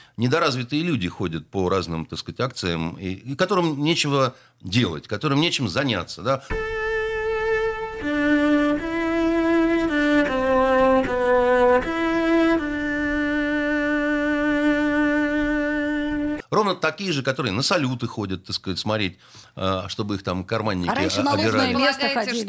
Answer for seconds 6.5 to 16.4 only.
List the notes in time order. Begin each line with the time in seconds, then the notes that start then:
6.50 A4
8.02 D4
8.79 E4
9.88 D4
10.28 C4
11.06 B3
11.84 E4
12.58 D4